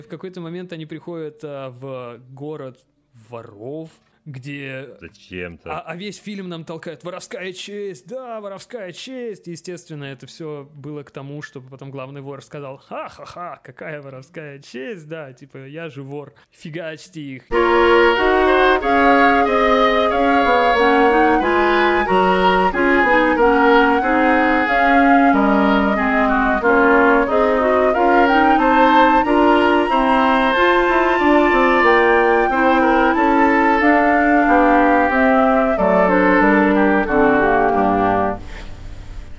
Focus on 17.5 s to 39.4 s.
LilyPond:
<<
  \new Staff \with { instrumentName = "flute" } { \time 4/4 \tempo 4 = 92 cis''4 fis''4 f''4 dis''4 | f''4 fis''4 gis''4 ais''4 | gis''4 fis''2 f''4 | dis''2 cis''4 dis''4 |
f''8 g''8 a''4 ais''2 | a''2 g''2 | a''4 f''2 e''4 | d''8 c''8 ais'4 a'8 g'4. | }
  \new Staff \with { instrumentName = "oboe" } { \time 4/4 ais'4. c''8 cis''4 dis''4 | cis''2 b'4 ais'4 | gis'4 ais'4 gis'2 | ais'4 gis'8 fis'8 f'4 dis'4 |
ais'4 c''4 ais'4 c''4~ | c''4 d''2 c''8 ais'8 | a'2 g'2 | a'4. g'8 fis'4 d'4 | }
  \new Staff \with { instrumentName = "clarinet" } { \time 4/4 f'4 fis'4 gis'2~ | gis'4 cis'8 dis'8 f'4 fis'4 | f'8 dis'8 cis'4 dis'4 cis'4~ | cis'4 c'4 cis'4 gis'8 fis'8 |
f'8 dis'4. f'4 c'4 | f'2. e'4~ | e'4 d'2 c'4 | a8 d'4. c'8 ais4. | }
  \new Staff \with { instrumentName = "bassoon" } { \time 4/4 ais4 dis'4 cis'4 c'4 | cis'8 b8 ais4 gis4 fis4 | cis'8 b8 ais4 c'4 cis'4 | g4 gis4 ais4 c'4 |
cis'4 c'4 d'4 e'4 | f'8 e'8 d'8 c'8 ais4 c'4 | cis'4 d'4 b4 c'4 | fis4 g4 d4 g,4 | }
>>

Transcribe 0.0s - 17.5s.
В какой-то момент они приходят а, в город воров, где... Зачем-то. А, а весь фильм нам толкает воровская честь, да, воровская честь. Естественно, это все было к тому, чтобы потом главный вор сказал, ха-ха-ха, какая воровская честь, да, типа, я же вор, фигачьте их.